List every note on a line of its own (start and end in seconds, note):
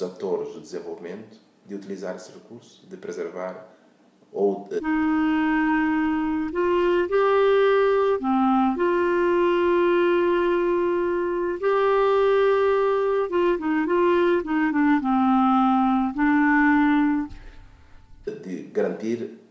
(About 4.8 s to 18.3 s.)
4.80 6.50 D#4
6.51 7.08 F4
7.08 8.19 G4
8.19 8.76 C4
8.76 11.59 F4
11.60 13.30 G4
13.30 13.58 F4
13.58 13.86 D#4
13.86 14.42 F4
14.43 14.72 D#4
14.72 15.00 D4
15.00 16.13 C4
16.14 17.27 D4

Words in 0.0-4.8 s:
atores do desenvolvimento de utilizar esse recurso, de preservar ou